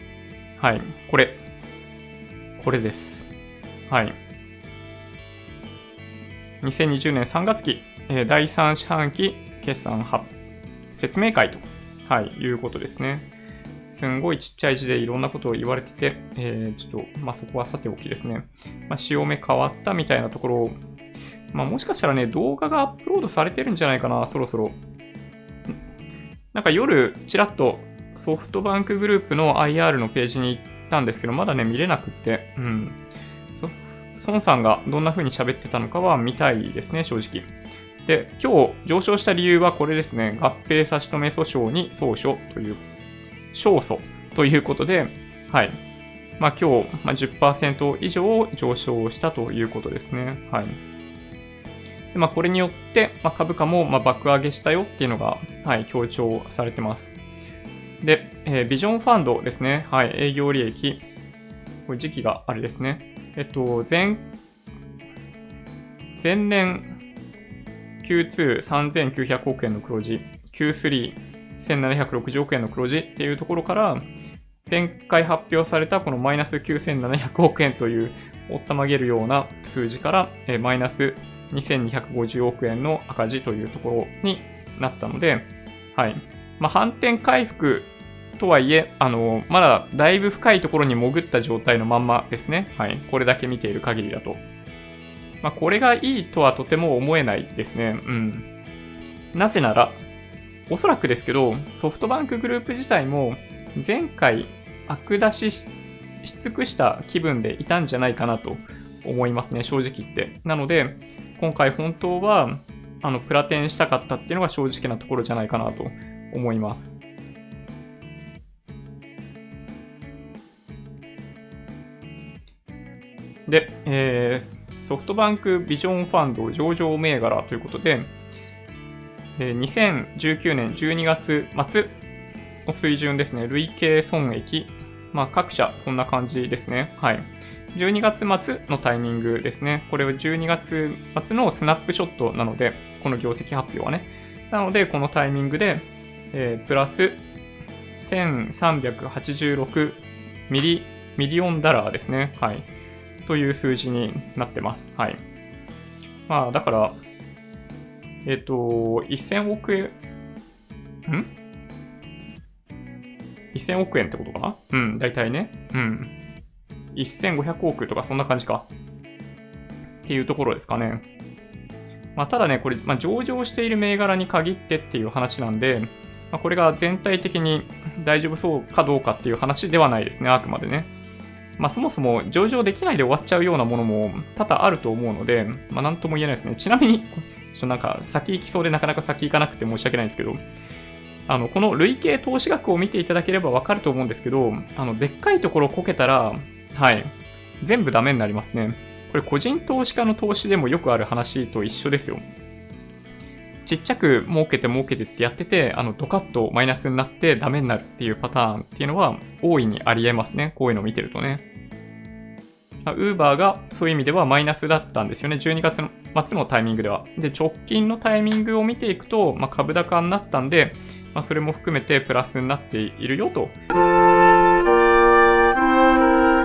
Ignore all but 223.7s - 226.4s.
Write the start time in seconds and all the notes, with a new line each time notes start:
223.70 F3 F4 A4 A5
224.64 A#3 D5 G5
225.53 C4 E4 C5
226.00 A#4